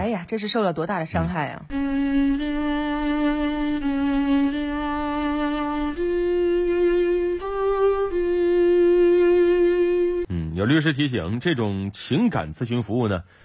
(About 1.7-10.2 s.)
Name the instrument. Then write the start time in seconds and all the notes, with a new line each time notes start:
viola
1.70 C#4
2.39 D4
3.81 C#4
4.52 D4
5.96 F4
7.40 G4
8.11 F4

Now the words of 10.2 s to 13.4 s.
嗯，嗯有律师提醒，这种情感咨询服务呢，